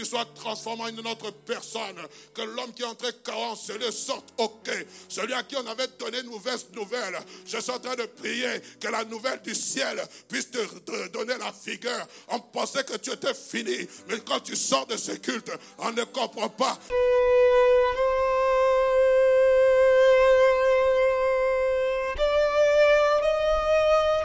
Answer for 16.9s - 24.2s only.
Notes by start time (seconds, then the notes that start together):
16.90 B4
17.95 C5
22.18 D5
23.21 D#5